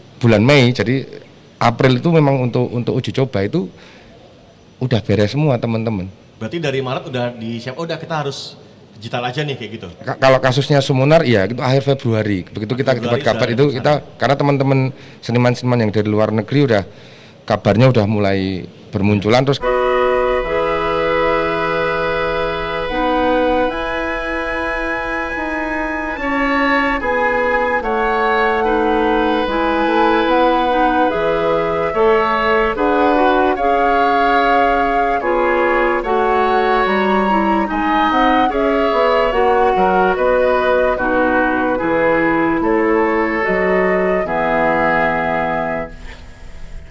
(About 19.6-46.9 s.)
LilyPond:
<<
  \new Staff \with { instrumentName = "flute" } { \time 4/4 \tempo 4 = 73 dis''4 e''2. | fis''4 gis''2. | a''4 gis''4 fis''2 | gis''4 fis''4 e''2 |
fis''4 f''2 cis''4 | fis''4 ais''4 gis''8 fis''8 e''4 | fis''4 dis''4 b'2 | cis''4 dis''4 e''2 | }
  \new Staff \with { instrumentName = "oboe" } { \time 4/4 b'1~ | b'1 | cis''4 gis'4 cis''4 b'4~ | b'2. cis''4 |
b'4 cis''2 gis'4 | cis''2 dis''4 cis''4~ | cis''8 ais'8 b'4 fis'4 gis'4 | a'2 gis'2 | }
  \new Staff \with { instrumentName = "clarinet" } { \time 4/4 fis'4 gis'2. | dis'4 e'2.~ | e'2. dis'4 | e'4. dis'8 gis'4 a'4 |
gis'8 fis'8 gis'2 f'4 | fis'4. e'8 dis'4 gis'4 | fis'2 dis'4 e'4~ | e'4 fis'4 b2 | }
  \new Staff \with { instrumentName = "bassoon" } { \time 4/4 b4 e2. | b4 e'2 dis'4 | cis'4 b4 a2 | gis8 a8 b4 e4 a4 |
d'4 cis'2 b4 | a4 g4 gis8 c'8 cis'8 b8 | ais8 fis8 b4 b,4 e4 | a4 fis4 e2 | }
>>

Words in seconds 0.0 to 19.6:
bulan Mei. Jadi April itu memang untuk untuk uji coba itu udah beres semua teman-teman. Berarti dari Maret udah disiap, oh udah kita harus digital aja nih kayak gitu. Ka- kalau kasusnya Sumunar ya itu akhir Februari begitu kita Februari dapat kabar itu kita karena teman-teman seniman-seniman yang dari luar negeri udah kabarnya udah mulai bermunculan terus